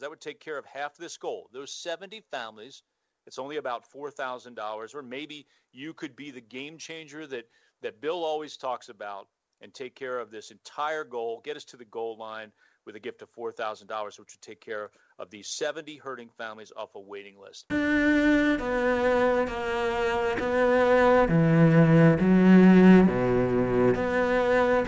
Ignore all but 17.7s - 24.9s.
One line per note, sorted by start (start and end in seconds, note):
17.70 18.59 D4
18.59 19.47 B3
19.47 20.37 A#3
20.39 21.28 B3
21.28 22.18 E3
22.19 23.07 F#3
23.07 23.94 B2
23.94 24.84 B3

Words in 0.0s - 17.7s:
That would take care of half this goal. Those 70 families, it's only about $4,000. Or maybe you could be the game changer that, that Bill always talks about and take care of this entire goal, get us to the goal line with a gift of $4,000, which would take care of these 70 hurting families off a waiting list.